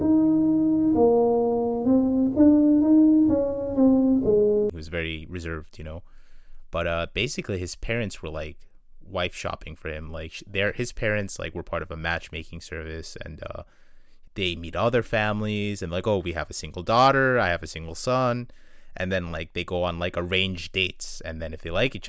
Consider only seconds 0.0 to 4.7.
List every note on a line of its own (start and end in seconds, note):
0.00 0.94 D#4
0.95 1.85 A#3
1.85 2.31 C4
2.36 2.81 D4
2.81 3.28 D#4
3.29 3.75 C#4
3.75 4.22 C4
4.24 4.70 G#3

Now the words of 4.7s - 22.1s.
He was very reserved, you know. But uh, basically, his parents were like wife shopping for him. Like their his parents like were part of a matchmaking service, and uh, they meet other families, and like, oh, we have a single daughter, I have a single son, and then like they go on like arranged dates, and then if they like each